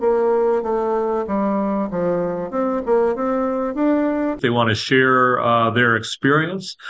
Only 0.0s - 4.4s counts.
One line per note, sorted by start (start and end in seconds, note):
0.00 0.62 A#3
0.62 1.25 A3
1.26 1.89 G3
1.90 2.50 F3
2.50 2.82 C4
2.85 3.15 A#3
3.15 3.74 C4
3.74 4.37 D4